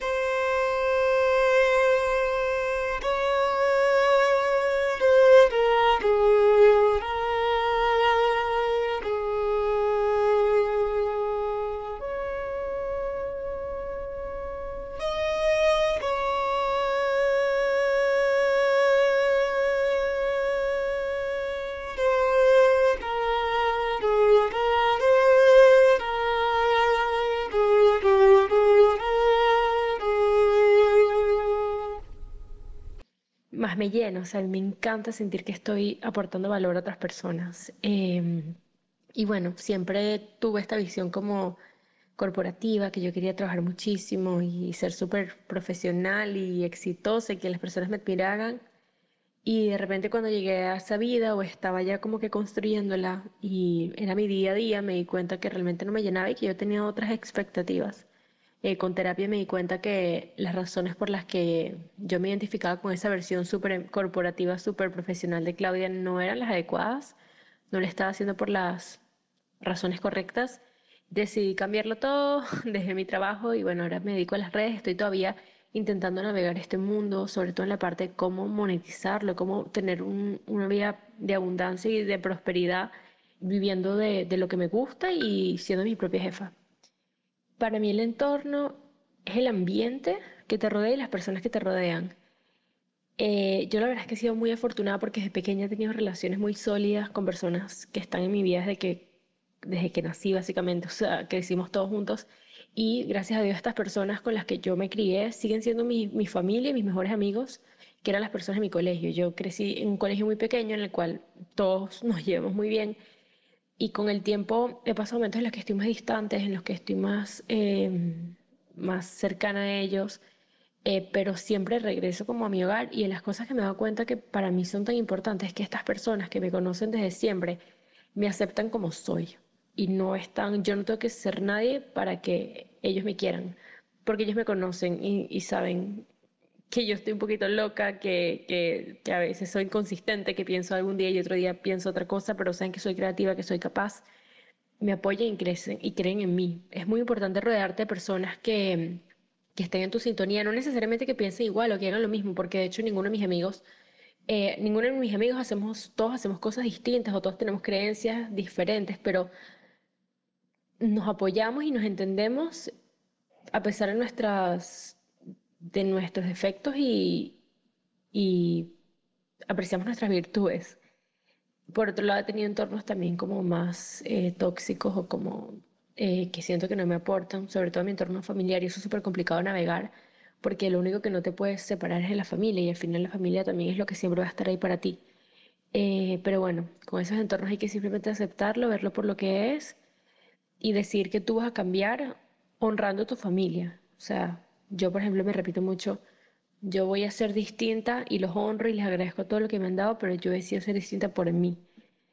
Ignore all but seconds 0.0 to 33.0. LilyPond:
\new Staff \with { instrumentName = "violin" } { \time 4/4 \tempo 4 = 60 c''2. cis''4~ | cis''4 c''8 ais'8 gis'4 ais'4~ | ais'4 gis'2. | cis''2. dis''4 |
cis''1~ | cis''2 c''4 ais'4 | gis'8 ais'8 c''4 ais'4. gis'8 | g'8 gis'8 ais'4 gis'2 | }